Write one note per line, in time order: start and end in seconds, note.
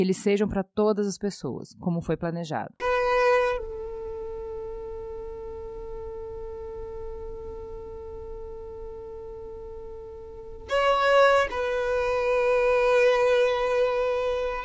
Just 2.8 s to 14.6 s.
2.80 3.57 B4
3.57 10.68 A4
10.69 11.48 C#5
11.51 14.64 B4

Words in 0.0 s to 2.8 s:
eles sejam para todas as pessoas, como foi planejado.